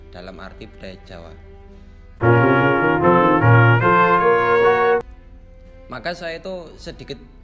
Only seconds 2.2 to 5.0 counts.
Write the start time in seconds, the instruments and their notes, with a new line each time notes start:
2.21 tuba A#2, trombone C#4, horn F4, trumpet A#4
2.41 tuba C3
2.59 tuba C#3
2.78 tuba D#3
3.00 tuba F3, trombone C4, trumpet A4
3.19 tuba D#3
3.40 tuba A#2, trombone C#4, trumpet A#4
3.80 tuba F3, trombone F4, horn A4, trumpet C5
4.18 tuba A#3, horn A#4, trumpet C#5
4.63 trombone F#4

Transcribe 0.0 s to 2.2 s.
dalam arti budaya Jawa.